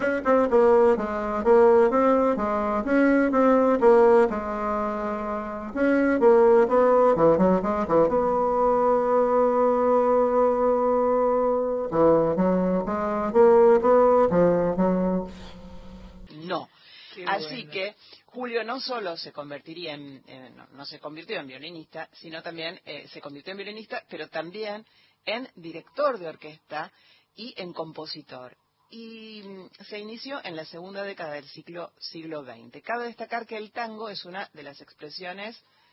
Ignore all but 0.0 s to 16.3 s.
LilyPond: \new Staff \with { instrumentName = "bassoon" } { \time 4/4 \tempo 4 = 126 cis'8 c'8 ais4 gis4 ais4 | c'4 gis4 cis'4 c'4 | ais4 gis2. | cis'4 ais4 b4 e8 fis8 |
gis8 e8 b2.~ | b1~ | b4 e4 fis4 gis4 | ais4 b4 f4 fis4 | }